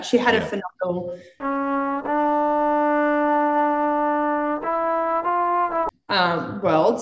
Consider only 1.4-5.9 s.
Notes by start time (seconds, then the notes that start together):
1.40 C#4
2.06 D4
4.63 E4
5.24 F4
5.71 E4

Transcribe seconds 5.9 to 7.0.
um, world.